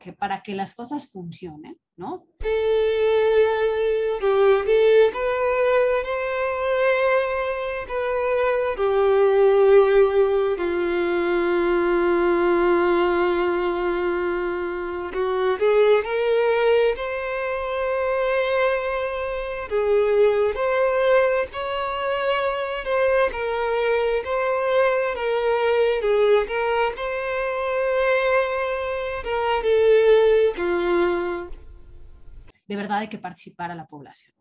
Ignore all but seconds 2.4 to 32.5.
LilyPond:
\new Staff \with { instrumentName = "violin" } { \time 4/4 \tempo 4 = 66 a'2 g'8 a'8 b'4 | c''2 b'4 g'4~ | g'4 f'2.~ | f'2 fis'8 gis'8 ais'4 |
c''2. gis'4 | c''4 cis''4. c''8 ais'4 | c''4 ais'4 gis'8 ais'8 c''4~ | c''4. ais'8 a'4 f'4 | }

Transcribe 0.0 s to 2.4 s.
que para que las cosas funcionen, ¿no?